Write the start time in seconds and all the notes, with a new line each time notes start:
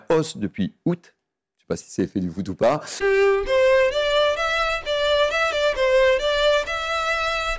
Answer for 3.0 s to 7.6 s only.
3.00 G4
3.46 C5
3.91 D5
4.36 E5
4.85 D5
5.30 E5
5.51 D5
5.75 C5
6.19 D5
6.66 E5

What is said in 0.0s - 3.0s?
hausse depuis août. Je sais pas si c'est fait du foot ou pas.